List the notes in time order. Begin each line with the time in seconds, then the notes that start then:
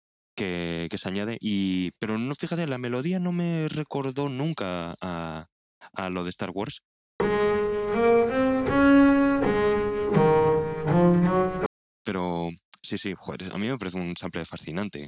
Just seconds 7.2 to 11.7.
7.20 G#3
7.94 A#3
8.29 C4
8.68 C#4
9.44 G#3
10.15 D#3
10.90 F3
11.26 F#3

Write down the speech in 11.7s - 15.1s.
Pero sí, sí, joder, a mí me parece un sample fascinante.